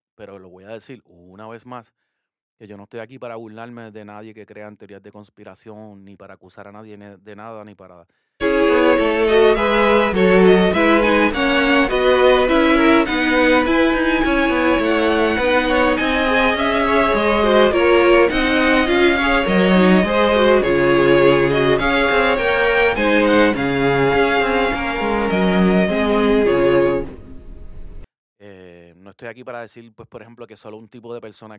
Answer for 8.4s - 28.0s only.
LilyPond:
<<
  \new Staff \with { instrumentName = "violin" } { \time 4/4 \tempo 4 = 103 cis''4. dis''8 e''4 cis''8 dis''8 | e''8 gis''8 fis''4 dis''4 e''4 | fis''4 gis''2 fis''4~ | fis''4 gis''4 e''4 dis''4 |
cis''4 fis''4 f''4 dis''4~ | dis''4 cis''4. dis''8 f''4 | g''4 gis''8 fis''8 f''2~ | f''4 dis''2 cis''4 | }
  \new Staff \with { instrumentName = "violin" } { \time 4/4 gis'4 a'4 b'4 a'4 | b'4 cis''4 b'4. ais'8 | b'2 cis''2 | b'8 cis''8 dis''4. cis''4 c''8 |
ais'4 dis''4. cis''4. | c''4 gis'2 cis''4~ | cis''4 c''4 gis'2 | ais'2 gis'2 | }
  \new Staff \with { instrumentName = "viola" } { \time 4/4 e'4. fis'8 gis'4 fis'4 | e'8 dis'8 cis'4 fis'4 e'4 | dis'4 e'2. | dis'4. gis'2 fis'8 |
f'4 dis'4 f'8 gis'8 ais'8 dis'8 | gis'8 fis'8 f'4. fis'8 gis'4 | ais'4 dis'4 cis'2~ | cis'2 c'4 f'4 | }
  \new Staff \with { instrumentName = "cello" } { \time 4/4 cis'8 b8 a4 gis4 fis4 | gis4 ais4 b4 cis'4 | b4 e'8 dis'8 cis'8 b8 a4 | b4 c'4 cis'4 gis4 |
ais4 c'4 cis'4 fis4 | gis4 cis2 cis'8 c'8 | ais4 gis4 cis4 cis'8 c'8 | ais8 gis8 fis4 gis4 cis4 | }
>>